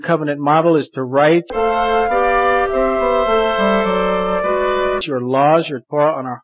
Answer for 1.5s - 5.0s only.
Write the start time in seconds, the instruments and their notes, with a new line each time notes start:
1.50 bassoon A3, clarinet A4, oboe C5, flute F5
2.07 bassoon B3, clarinet G4, oboe D5
2.68 bassoon C4, oboe C5, flute E5
2.98 bassoon B3
3.25 bassoon A3, clarinet A4
3.57 bassoon G3
3.84 bassoon F#3, flute D5
4.43 bassoon G#3, clarinet F#4, oboe B4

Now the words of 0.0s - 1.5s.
covenant model is to write